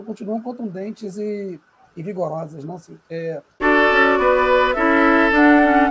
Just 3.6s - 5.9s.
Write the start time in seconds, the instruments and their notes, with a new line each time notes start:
3.60 bassoon D4, clarinet F#4, oboe A4, flute D5
3.91 bassoon C#4
4.18 bassoon B3, oboe B4
4.73 bassoon C#4, clarinet E4, oboe A4, flute E5
5.31 clarinet D4, bassoon D4, flute F#5
5.62 clarinet C#4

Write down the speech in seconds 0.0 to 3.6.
continuam contundentes e, e vigorosas, né? Assim, é,